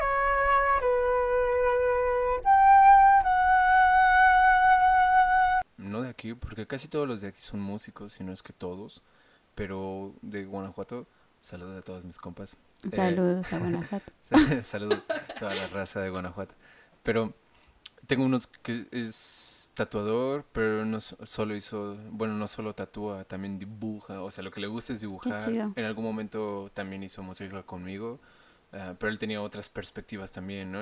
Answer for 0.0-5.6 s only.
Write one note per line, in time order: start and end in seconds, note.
0.00 0.80 C#5
0.80 2.40 B4
2.44 3.23 G5
3.23 5.62 F#5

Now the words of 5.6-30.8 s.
no de aquí, porque casi todos los de aquí son músicos, si no es que todos, pero de Guanajuato. Saludos a todos mis compas. Eh, Saludos a Guanajuato. Saludos a toda la raza de Guanajuato. Pero tengo unos que es tatuador, pero no so- solo hizo, bueno, no solo tatúa, también dibuja, o sea, lo que le gusta es dibujar. chido. En algún momento también hizo música conmigo, ah, pero él tenía otras perspectivas también, ¿no?